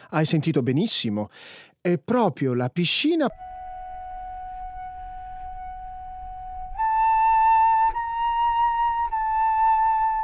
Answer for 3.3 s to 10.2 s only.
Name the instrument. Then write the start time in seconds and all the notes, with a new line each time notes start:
flute
3.30 F#5
6.76 A5
7.93 A#5
9.11 A5